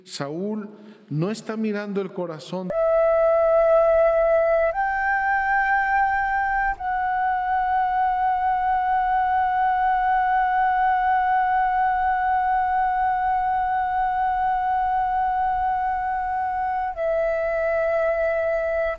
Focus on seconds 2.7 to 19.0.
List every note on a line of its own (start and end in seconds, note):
2.70 4.72 E5
4.72 6.75 G5
6.77 16.94 F#5
16.94 18.97 E5